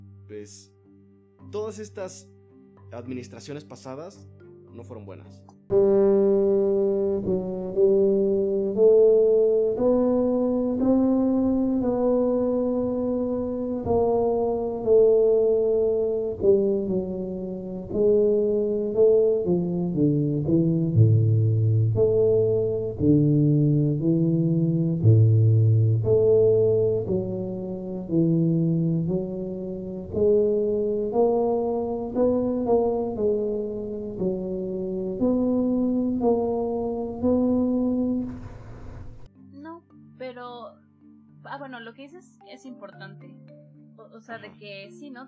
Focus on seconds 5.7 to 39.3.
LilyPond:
\new Staff \with { instrumentName = "tuba" } { \time 4/4 \tempo 4 = 59 g4. fis8 g4 a4 | b4 c'4 b2 | ais4 a4. g8 fis4 | gis4 a8 f8 d8 e8 a,4 |
a4 d4 e4 a,4 | a4 fis4 e4 fis4 | gis4 ais4 b8 ais8 gis4 | fis4 b4 ais4 b4 | }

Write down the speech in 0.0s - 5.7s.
pues todas estas administraciones pasadas no fueron buenas.